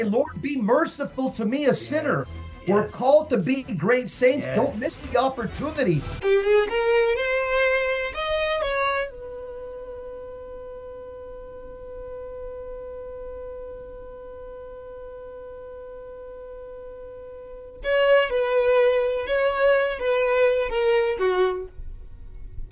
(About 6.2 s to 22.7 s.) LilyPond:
\new Staff \with { instrumentName = "violin" } { \time 4/4 \tempo 4 = 124 g'8 gis'8 ais'4 c''2 | dis''4 cis''4 b'2~ | b'1~ | b'1~ |
b'1~ | b'1 | cis''4 b'2 cis''4~ | cis''8 b'4. ais'4 fis'4 | }